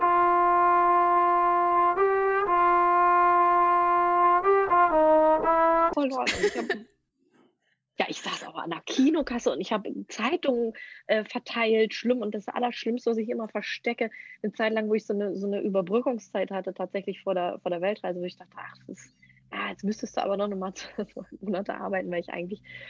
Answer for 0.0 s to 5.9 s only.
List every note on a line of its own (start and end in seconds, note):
0.00 1.96 F4
1.96 2.45 G4
2.46 4.43 F4
4.43 4.67 G4
4.69 4.90 F4
4.90 5.40 D#4
5.43 5.92 E4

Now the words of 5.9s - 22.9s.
Voll ich hab, ja, ich saß auch an der Kinokasse und ich habe Zeitungen äh, verteilt, schlimm. Und das Allerschlimmste, was ich immer verstecke, eine Zeit lang, wo ich so eine, so eine Überbrückungszeit hatte, tatsächlich vor der, vor der Weltreise, wo ich dachte, ach, das ist, ah, jetzt müsstest du aber noch nochmal Monate arbeiten, weil ich eigentlich,